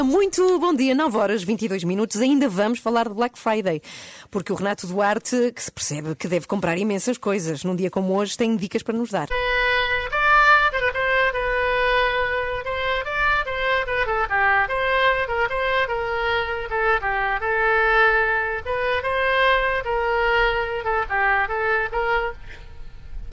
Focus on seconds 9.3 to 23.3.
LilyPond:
\new Staff \with { instrumentName = "oboe" } { \time 4/4 \tempo 4 = 148 b'2 d''4. c''16 b'16 | c''4 b'2.~ | b'16 c''4 d''4 c''4 b'8 a'16~ | a'16 g'4 c''4. ais'8 c''8.~ |
c''16 ais'2 a'8. g'4 | a'2. b'4 | c''2 ais'2~ | ais'8 a'8 g'4 a'4 ais'4 | }